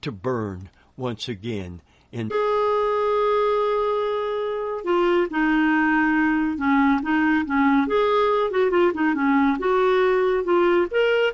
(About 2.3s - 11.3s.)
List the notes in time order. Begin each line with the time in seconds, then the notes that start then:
2.30 G#4
4.84 F4
5.30 D#4
6.57 C#4
7.02 D#4
7.45 C#4
7.87 G#4
8.50 F#4
8.70 F4
8.94 D#4
9.14 C#4
9.58 F#4
10.44 F4
10.90 A#4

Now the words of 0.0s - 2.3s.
to burn once again in